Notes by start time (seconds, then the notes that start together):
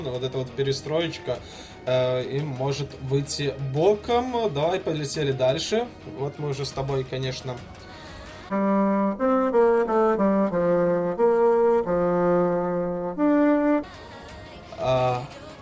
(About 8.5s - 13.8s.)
8.50 G3
9.18 C4
9.52 A#3
9.86 A3
10.17 G3
10.50 F3
11.16 A#3
11.85 F3
13.15 D4